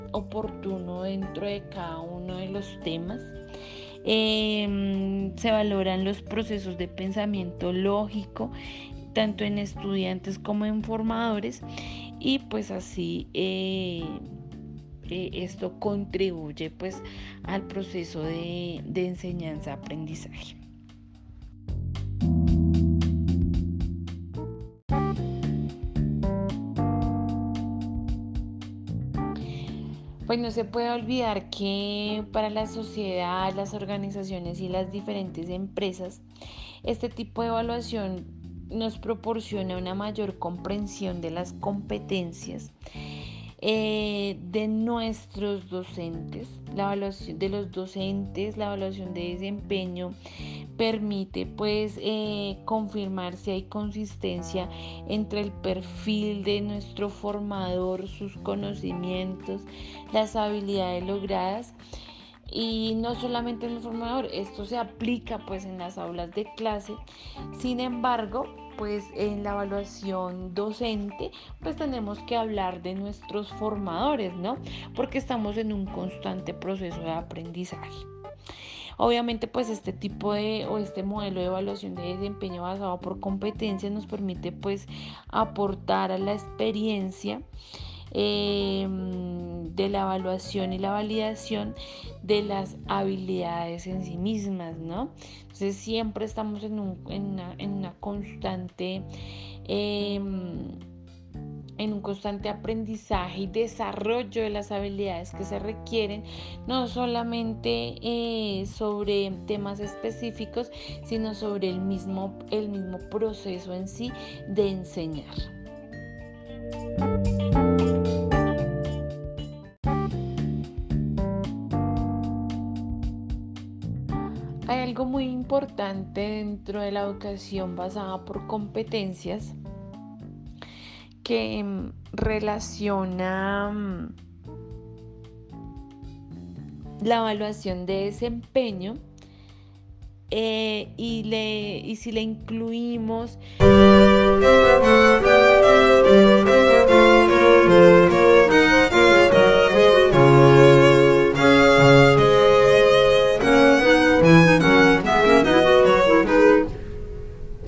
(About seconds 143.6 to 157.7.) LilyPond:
<<
  \new Staff \with { instrumentName = "violin" } { \time 4/4 \tempo 4 = 147 d''2 e''4 fis''4 | g''4 e''4 d''4 e''4 | f''4 cis''4 c''4 cis''4 | fis''4 f''4 dis''2 |
cis''2. f''4~ | f''4 dis''2. | fis''2 gis''4 fis''4 | e''4 dis''4 cis''4 b'4 | }
  \new Staff \with { instrumentName = "horn" } { \time 4/4 b'2 c''2 | d''4. c''4 b'8 c''4~ | c''4 ais'4 a'4 ais'4~ | ais'8 c''8 cis''2 c''4 |
gis'2. cis''4~ | cis''4 c''2. | cis''4 b'2 ais'4 | gis'4 fis'8 b'4 ais'8 gis'4 | }
  \new Staff \with { instrumentName = "clarinet" } { \time 4/4 g'2. a'4 | g'1 | f'1 | dis'4 f'4 ais'4 gis'8 fis'8 |
f'2. gis'4~ | gis'1 | cis'4 dis'4 e'8 dis'8 cis'4 | b8 cis'8 dis'16 e'16 fis'4 e'8 dis'4 | }
  \new Staff \with { instrumentName = "double bass" } { \time 4/4 g2 c'8 b8 a4 | b4 c'4 g4 c'8 ais8 | a4 ais4 f4 ais4 | dis'4 ais8 gis8 fis4 gis4 |
cis2. cis'4 | cis4 gis2. | ais4 b4 e4 fis4 | gis8 ais8 b4 fis4 gis4 | }
>>